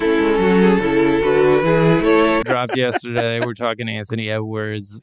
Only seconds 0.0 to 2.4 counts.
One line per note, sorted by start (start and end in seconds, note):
0.00 0.18 A3
0.00 0.82 C#4
0.00 0.39 E4
0.00 1.21 A4
0.20 0.38 G#3
0.38 0.79 F#3
0.38 0.60 F#4
0.60 0.80 G#4
0.80 1.20 C#3
0.80 1.22 E4
0.80 1.61 A4
1.22 1.62 D3
1.22 1.62 F#4
1.22 2.03 B4
1.62 2.00 E3
1.62 2.42 E4
1.62 2.04 G#4
2.00 2.40 A3
2.00 2.42 A4
2.00 2.42 C#5